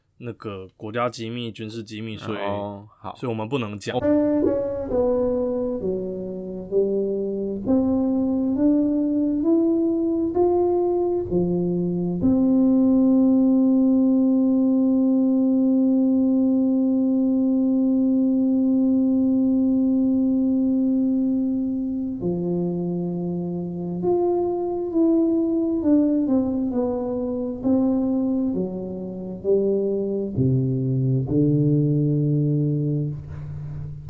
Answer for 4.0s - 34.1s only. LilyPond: \new Staff \with { instrumentName = "tuba" } { \time 4/4 \tempo 4 = 66 d'8 cis'8 b4 fis4 g4 | c'4 d'4 e'4 f'4 | f4 c'2.~ | c'1~ |
c'1 | f2 f'4 e'4 | d'8 c'8 b4 c'4 fis4 | g4 c4 d2 | }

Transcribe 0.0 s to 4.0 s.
那个国家机密、军事机密，所以、哦，好，所以我们不能讲我。